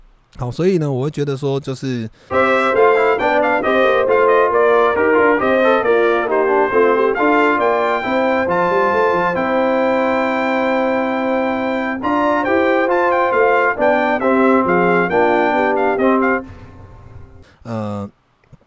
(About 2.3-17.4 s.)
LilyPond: <<
  \new Staff \with { instrumentName = "trumpet" } { \time 4/4 \tempo 4 = 136 e''4 f''4 g''8 f''8 dis''4 | f''8 dis''8 d''4 ais'4 dis''4 | d''4 c''2 f''4 | g''2 a''2 |
g''1~ | g''2 ais''4 g''4 | a''8 g''8 f''4 g''4 e''4 | f''4 g''4. f''8 dis''8 f''8 | }
  \new Staff \with { instrumentName = "horn" } { \time 4/4 c''2 d''4 c''4~ | c''4 ais'2 c''4 | f'4 g'4 f'8 g'8 a'4 | d''4 c''2.~ |
c''1~ | c''2 d''4 c''4~ | c''2 d''4 g'4 | gis'4 f'4 g'2 | }
  \new Staff \with { instrumentName = "trombone" } { \time 4/4 g'4 f'8 e'8 d'4 g'4 | f'2 g'8 f'8 g'8 a'8 | ais'4 dis'8 d'8 c'4 f'4~ | f'4 e'4 f'2 |
e'1~ | e'2 f'4 g'4 | f'2 d'4 c'4~ | c'4 d'2 c'4 | }
  \new Staff \with { instrumentName = "tuba" } { \time 4/4 c'4 a4 b4 c'8 ais8 | a4 ais4 dis'8 d'8 c'4 | ais2 a4 d'4 | ais4 c'4 f8 g8 a8 f8 |
c'1~ | c'2 d'4 e'4 | f'4 a4 b4 c'4 | f4 ais4 b4 c'4 | }
>>